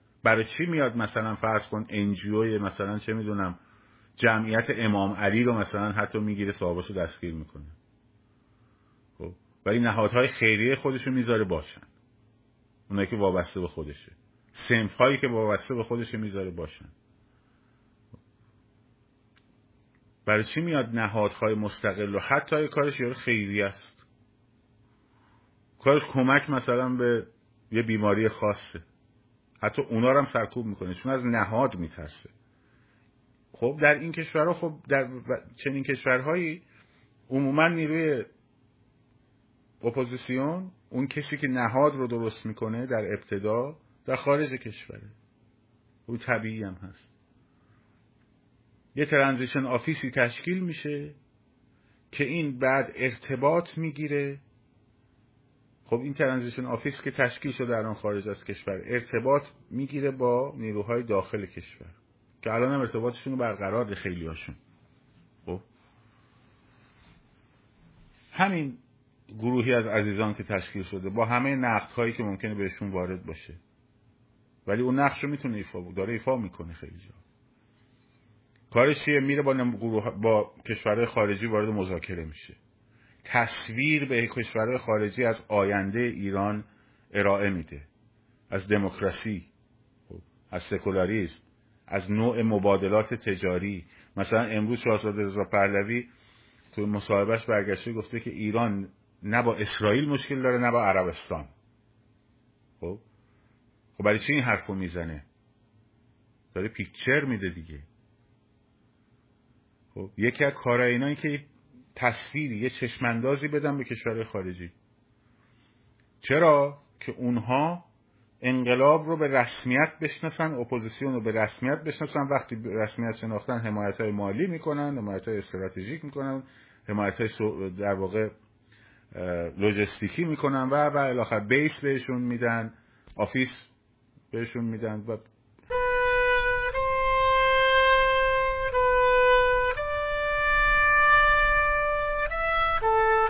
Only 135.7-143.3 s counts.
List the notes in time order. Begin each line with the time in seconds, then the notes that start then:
135.70 B4
136.73 C5
138.72 B4
139.76 D5
142.29 E5
142.81 A4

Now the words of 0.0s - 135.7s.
برای چی میاد مثلا فرض کن انجیوی مثلا چه می‌دونم جمعیت امام علی رو مثلا حتی می‌گیره صاحباشو دستگیر می‌کنه. خب؟ ولی نهادهای خیریه خودشو می‌ذاره باشن. اونایی که وابسته به خودشه. سنف هایی که وابسته به خودش می‌ذاره باشن. برای چی میاد نهادهای مستقل و حتی کارش یارو خیلی است. کارش کمک مثلا به یه بیماری خاصه. حتی اونا رو هم سرکوب می‌کنه. چون از نهاد میترسه. خب در این کشورها خب در چنین کشورهایی عموما نیروی اپوزیسیون اون کسی که نهاد رو درست می‌کنه در ابتدا در خارج کشوره و طبیعی هم هست. یه transition office ی تشکیل میشه که این بعد ارتباط می‌گیره. خب این transition office که تشکیل شده در آن خارج از کشور ارتباط می‌گیره با نیروهای داخل کشور که الان هم ارتباطشون رو برقرار خیلی هاشون خب؟ همین گروهی از عزیزان که تشکیل شده با همه نقد هایی که ممکنه بهشون وارد باشه. ولی اون نقش رو می‌تونه ایفا داره ایفا می‌کنه خیلی جا. کارش چیه؟ میره با, گروه با کشورهای خارجی وارد مذاکره میشه. تصویر به کشورهای خارجی از آینده ایران ارائه میده. از دموکراسی خب، از سکولاریسم از نوع مبادلات تجاری. مثلا امروز شاهزاده رضا پهلوی تو مصاحبهش برگشته گفته که ایران نه با اسرائیل مشکل داره نه با عربستان. خب؟ خب برای چی این حرفو می‌زنه؟ داره پیکچر میده دیگه. خب؟ یکی از کارهای اینا که تصویری یه چشماندازی بدن به کشور خارجی. چرا؟ که اونها انقلاب رو به رسمیت بشناسن اپوزیسیون رو به رسمیت بشناسن. وقتی به رسمیت شناختن حمایت های مالی می‌کنن حمایت های استراتژیک می‌کنن حمایت های در واقع لوجستیکی می‌کنن و و الی آخر base بهشون میدن office بهشون میدن و